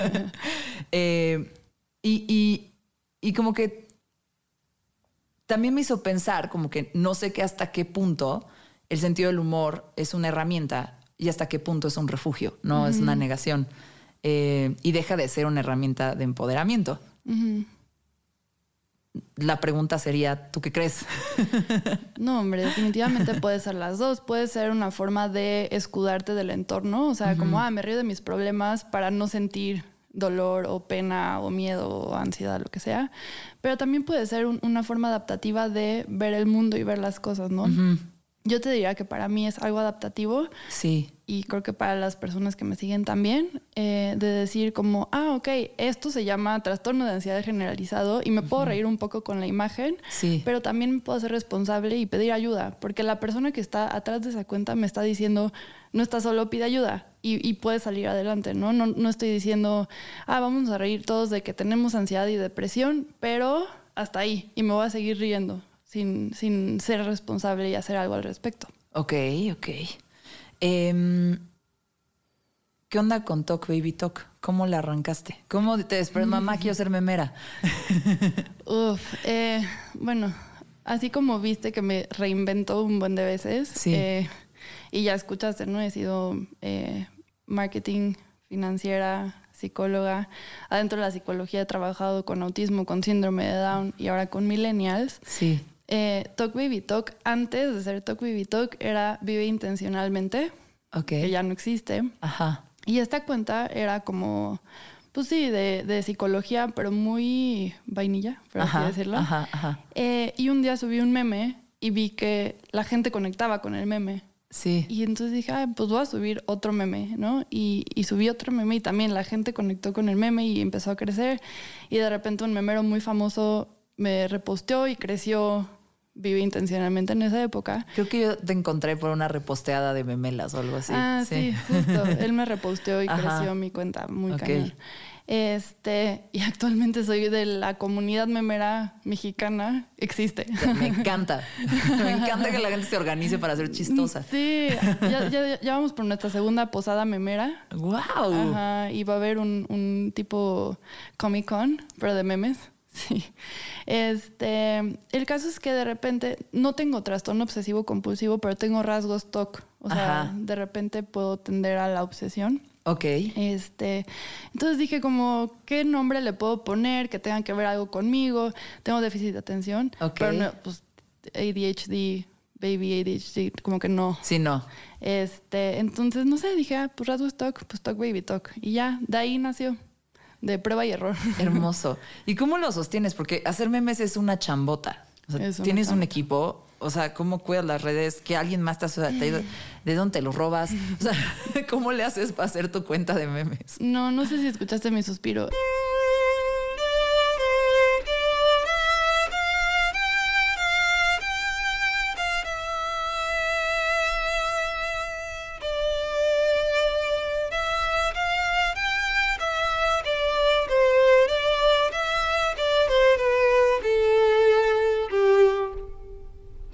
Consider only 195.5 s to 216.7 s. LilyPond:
\new Staff \with { instrumentName = "violin" } { \time 4/4 \tempo 4 = 95 c''2 d''4 c''4 | d''4 e''4 f''4 g''4 | f''4 g''4. f''8 e''4~ | e''1 |
d''2. e''4 | f''4 g''4 e''4 d''4 | c''4 d''4 e''4 d''8 c''8 | b'4 a'2 g'4 | }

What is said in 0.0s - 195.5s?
Eh, y, y- y como que también me hizo pensar como que no sé qué hasta qué punto el sentido del humor es una herramienta y hasta qué punto es un refugio, no es una negación. Eh, y deja de ser una herramienta de empoderamiento. La pregunta sería, ¿tú qué crees? No, hombre, definitivamente puede ser las dos. Puede ser una forma de escudarte del entorno, o sea, como, ah, me río de mis problemas para no sentir dolor o pena o miedo o ansiedad, lo que sea. Pero también puede ser una forma adaptativa de ver el mundo y ver las cosas, ¿no? Yo te diría que para mí es algo adaptativo. Sí. Y creo que para las personas que me siguen también, eh, de decir como, ah, ok, esto se llama trastorno de ansiedad generalizado y me puedo reír un poco con la imagen, sí. pero también me puedo ser responsable y pedir ayuda, porque la persona que está atrás de esa cuenta me está diciendo, no está solo, pide ayuda y, y puede salir adelante, ¿no? ¿no? No estoy diciendo, ah, vamos a reír todos de que tenemos ansiedad y depresión, pero hasta ahí y me voy a seguir riendo sin, sin ser responsable y hacer algo al respecto. Ok, ok. Em, ¿Qué onda con Talk Baby Talk? ¿Cómo le arrancaste? ¿Cómo te despertó? Mamá, quiero ser memera. Uf, eh, bueno, así como viste que me reinventó un buen de veces. Sí. Eh, y ya escuchaste, ¿no? He sido eh, marketing, financiera, psicóloga. Adentro de la psicología he trabajado con autismo, con síndrome de Down y ahora con millennials. Sí. Eh, Talk Baby Talk, antes de ser Talk Baby Talk, era Vive Intencionalmente, Ok. que ya no existe. Ajá. Y esta cuenta era como, pues sí, de, de psicología, pero muy vainilla, por así decirlo. ajá, ajá. Eh, y un día subí un meme y vi que la gente conectaba con el meme. Sí. Y entonces dije, Ay, pues voy a subir otro meme, ¿no? Y, y subí otro meme y también la gente conectó con el meme y empezó a crecer. Y de repente un memero muy famoso me reposteó y creció, vive intencionalmente en esa época. Creo que yo te encontré por una reposteada de memelas o algo así. ah, sí, justo. Él me reposteó y Ajá. creció mi cuenta muy Ok. cañón. Este, y actualmente soy de la comunidad memera mexicana. Existe. Me encanta. Me encanta que la gente se organice para ser chistosa. Sí, ya, ya- ya vamos por nuestra segunda posada memera. ¡Wow! Ajá, y va a haber un, un tipo Comic Con, pero de memes. Sí. Este, el caso es que de repente no tengo trastorno obsesivo compulsivo, pero tengo rasgos TOC. O sea, Ajá. de repente puedo tender a la obsesión. Ok. Este, entonces dije como, ¿qué nombre le puedo poner que tenga que ver algo conmigo? Tengo déficit de atención, Ok. pero no, pues ADHD, baby ADHD, como que no. Sí, no. Este, entonces, no sé, dije, ah, pues rasgos TOC, pues TOC Baby TOC. Y ya, de ahí nació, de prueba y error. Hermoso. ¿Y cómo lo sostienes? Porque hacer memes es una chambota. O sea, Es tienes un equipo. O sea, ¿cómo cuidas las redes? ¿Que alguien más te te- ¿De dónde te los robas? O sea, ¿cómo le haces para hacer tu cuenta de memes? No, no sé si escuchaste mi suspiro.